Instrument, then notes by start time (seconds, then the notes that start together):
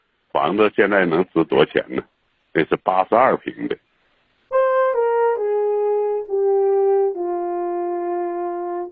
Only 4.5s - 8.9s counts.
horn
4.51 C5
4.94 A#4
5.36 G#4
6.28 G4
7.14 F4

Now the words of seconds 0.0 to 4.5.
房子现在能值多少钱呢？那是八十二平的。